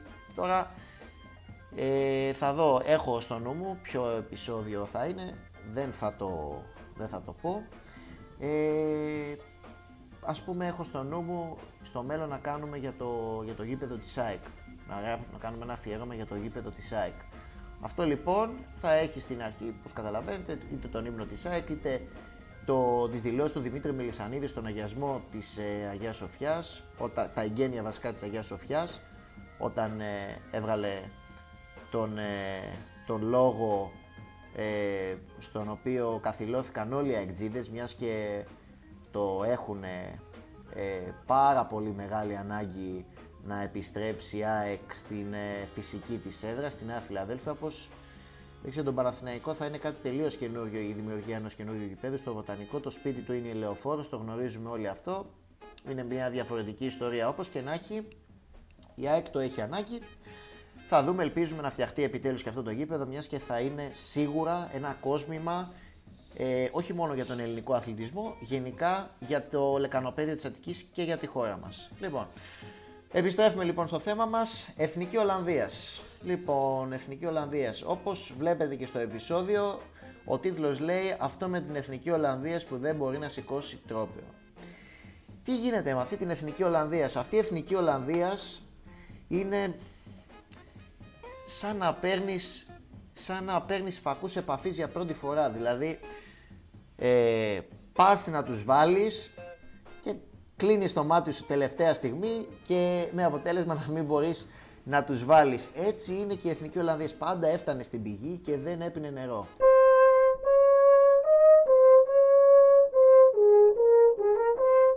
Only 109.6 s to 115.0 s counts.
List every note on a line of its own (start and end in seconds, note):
109.60 110.40 C5
110.43 111.24 C#5
111.24 111.65 D#5
111.66 112.05 C5
112.05 112.88 C#5
112.92 113.33 C5
113.33 113.74 G#4
113.75 114.17 A#4
114.18 114.35 G#4
114.35 114.56 A#4
114.57 114.96 C5